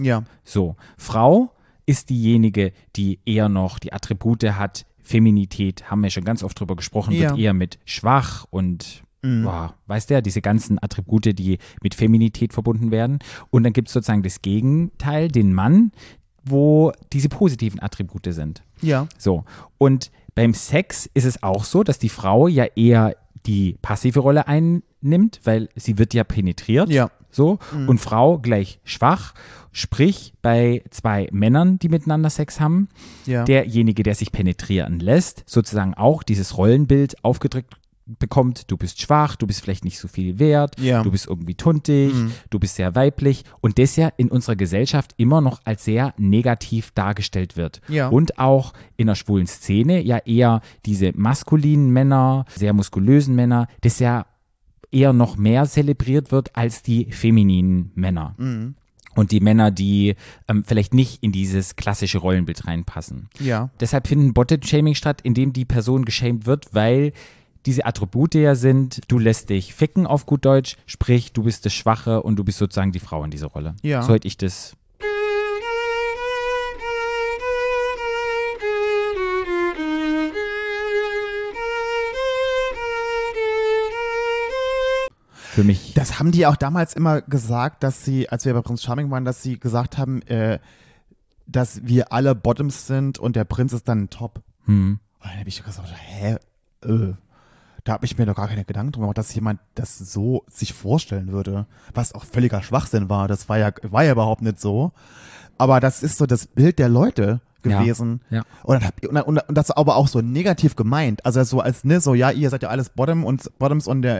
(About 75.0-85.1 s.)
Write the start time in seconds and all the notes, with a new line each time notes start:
75.01 G#4
75.60 A#4
76.15 B4
76.79 A#4
77.39 B4
77.96 A#4
78.60 G#4
79.15 F#4
79.45 F4
79.75 D#4
80.33 G#4
81.54 A#4
82.13 C5
82.74 A#4
83.34 A4
83.91 A#4
84.49 C5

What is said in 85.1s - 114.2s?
für mich. Das haben die auch damals immer gesagt, dass sie, als wir bei Prinz Charming waren, dass sie gesagt haben, äh, dass wir alle Bottoms sind und der Prinz ist dann ein Top. Hm. Und dann habe ich gesagt, hä? Äh, da habe ich mir doch gar keine Gedanken drüber gemacht, dass jemand das so sich vorstellen würde. Was auch völliger Schwachsinn war. Das war ja, war ja überhaupt nicht so. Aber das ist so das Bild der Leute gewesen. ja. Und, dann hab, und, und das aber auch so negativ gemeint. Also so als, ne, so, ja, ihr seid ja alles Bottom und Bottoms und der